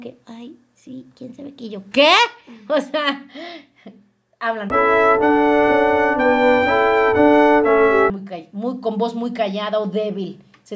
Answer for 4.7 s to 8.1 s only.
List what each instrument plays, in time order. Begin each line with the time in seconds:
4.70 tuba C#4, trombone E4, horn A4, trumpet E5
5.19 trombone D4, tuba D4, trumpet F#5
5.69 tuba C#4
6.15 tuba B3, horn B4, trumpet G5
6.63 tuba C#4, trombone E4, horn A4
7.14 trombone D4, tuba D4, trumpet F#5
7.63 tuba A3, trombone C#4, trumpet E5
7.90 horn G4